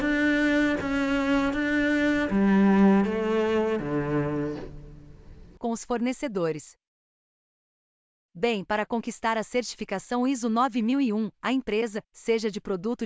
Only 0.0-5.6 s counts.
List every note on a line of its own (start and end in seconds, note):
0.00 0.76 D4
0.80 1.53 C#4
1.53 2.29 D4
2.29 3.04 G3
3.04 3.79 A3
3.79 4.55 D3